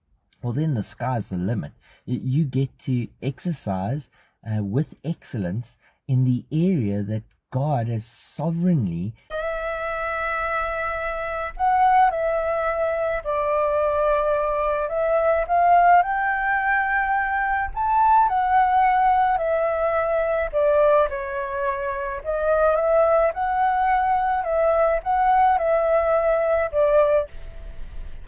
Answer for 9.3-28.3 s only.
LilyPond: \new Staff \with { instrumentName = "flute" } { \time 4/4 \tempo 4 = 107 e''1 | fis''4 e''2 d''4~ | d''2 e''4 f''4 | g''2. a''4 |
fis''2 e''2 | d''4 cis''2 dis''4 | e''4 fis''2 e''4 | fis''4 e''2 d''4 | }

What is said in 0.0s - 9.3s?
well, then the sky's the limit. You get to exercise uh, with excellence in the area that God has sovereignly